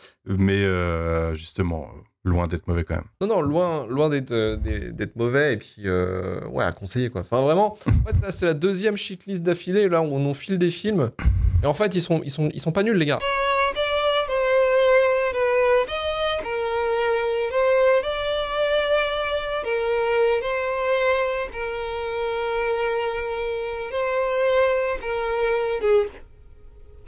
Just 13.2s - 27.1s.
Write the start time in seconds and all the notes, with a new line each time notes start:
13.20 C#5
13.75 D5
14.27 C5
15.33 B4
15.87 D#5
16.44 A#4
17.50 C5
18.03 D5
19.63 A#4
20.41 C5
21.52 A#4
23.91 C5
25.01 A#4
25.80 G#4